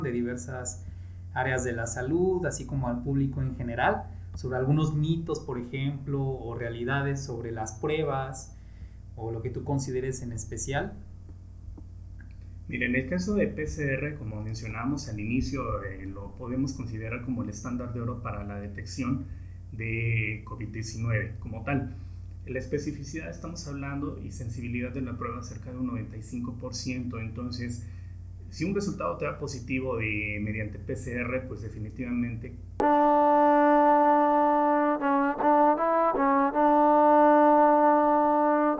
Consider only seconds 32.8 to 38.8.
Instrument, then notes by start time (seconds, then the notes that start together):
trombone
32.80 D4
35.00 C#4
35.41 D4
35.77 E4
36.15 C#4
36.53 D4